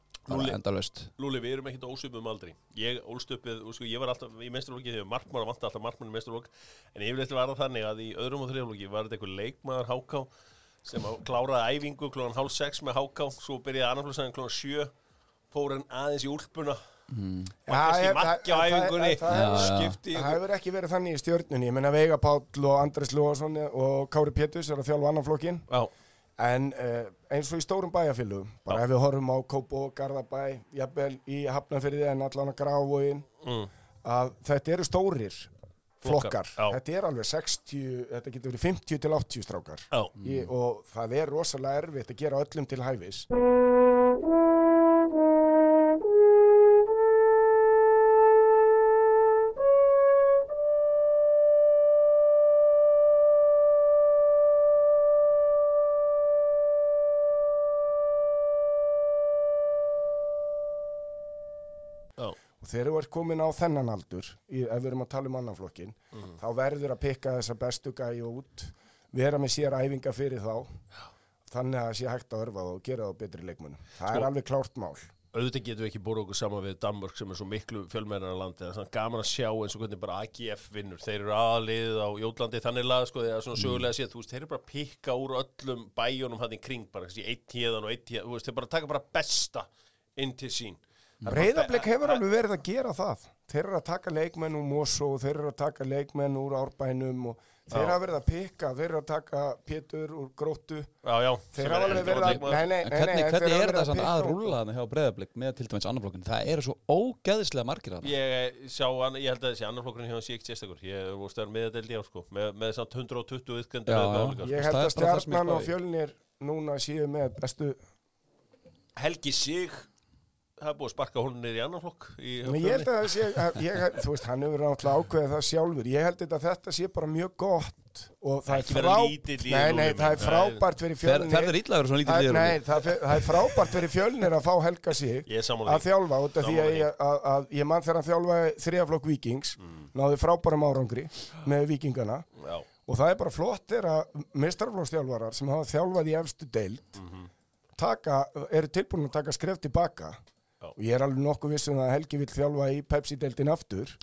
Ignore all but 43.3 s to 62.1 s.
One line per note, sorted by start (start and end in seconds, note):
43.30 44.20 B3
44.22 45.10 E4
45.10 45.99 D#4
46.01 46.86 G#4
46.86 49.55 A4
49.56 50.46 C#5
50.48 62.11 D5